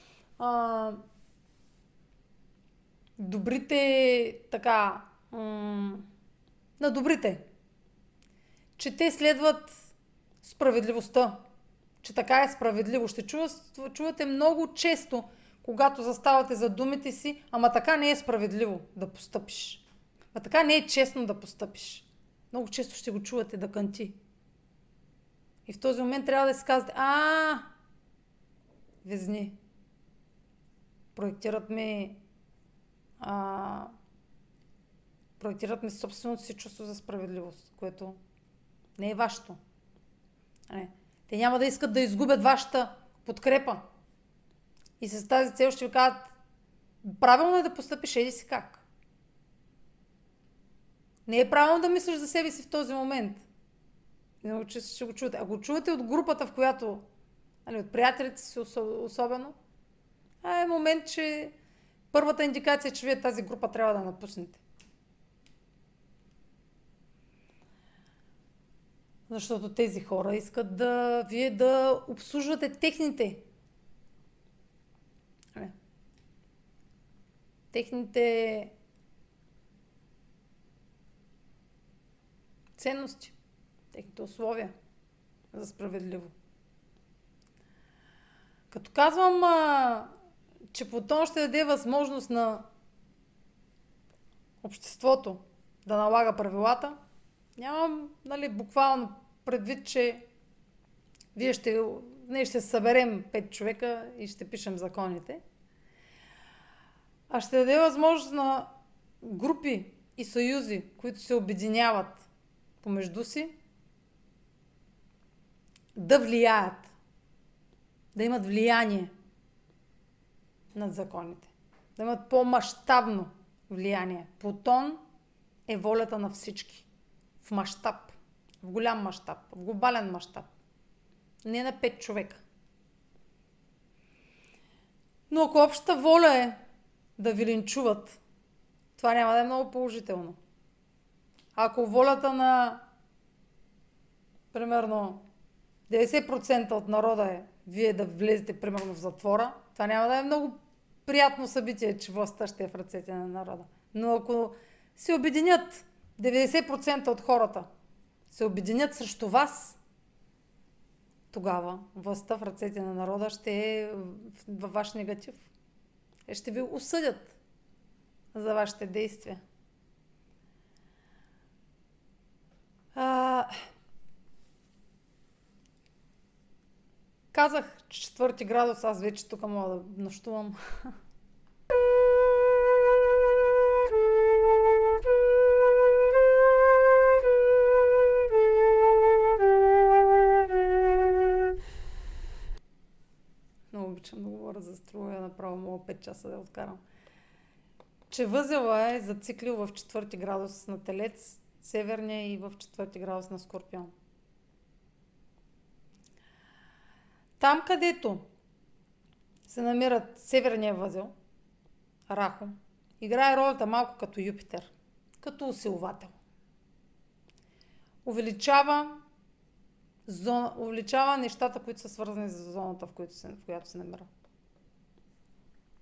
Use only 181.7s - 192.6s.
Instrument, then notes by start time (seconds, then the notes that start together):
flute
181.70 B4
183.90 A4
185.04 B4
186.12 C5
187.21 B4
188.29 A4
189.38 G4
190.47 F#4